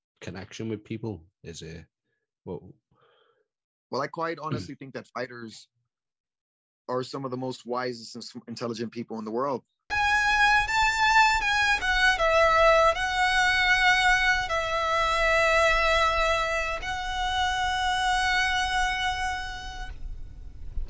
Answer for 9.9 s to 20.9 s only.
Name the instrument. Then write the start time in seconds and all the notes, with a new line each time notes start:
violin
9.90 G#5
10.67 A5
11.41 G#5
11.81 F#5
12.18 E5
12.95 F#5
14.48 E5
16.82 F#5